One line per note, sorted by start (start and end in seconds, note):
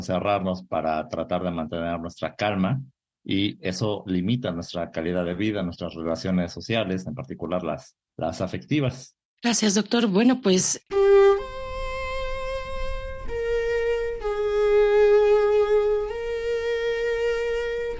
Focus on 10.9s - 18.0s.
10.91 11.37 G4
11.37 13.26 C5
13.28 14.20 A#4
14.20 16.09 G#4
16.09 17.98 A#4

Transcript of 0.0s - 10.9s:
cerrarnos para tratar de mantener nuestra calma y eso limita nuestra calidad de vida, nuestras relaciones sociales, en particular las, las afectivas. Gracias, doctor. Bueno, pues